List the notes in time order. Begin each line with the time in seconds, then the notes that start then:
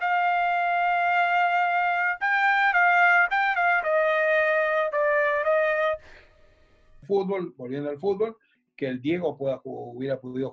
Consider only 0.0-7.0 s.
0.00 F5
2.20 G5
2.73 F5
3.30 G5
3.55 F5
3.83 D#5
4.92 D5
5.44 D#5